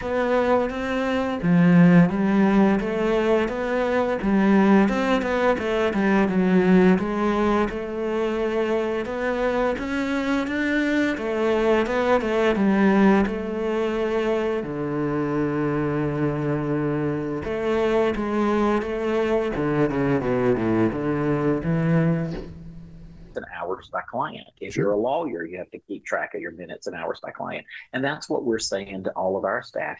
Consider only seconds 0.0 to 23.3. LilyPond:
\new Staff \with { instrumentName = "cello" } { \time 4/4 \tempo 4 = 86 b4 c'4 f4 g4 | a4 b4 g4 c'8 b8 | a8 g8 fis4 gis4 a4~ | a4 b4 cis'4 d'4 |
a4 b8 a8 g4 a4~ | a4 d2.~ | d4 a4 gis4 a4 | d8 cis8 b,8 a,8 d4 e4 | }